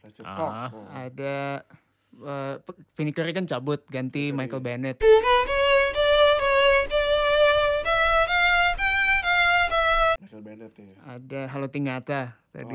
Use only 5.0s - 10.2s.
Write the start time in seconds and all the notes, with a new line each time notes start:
5.01 A4
5.22 B4
5.46 C#5
5.94 D5
6.39 C#5
6.90 D5
7.84 E5
8.27 F5
8.78 G5
9.22 F5
9.70 E5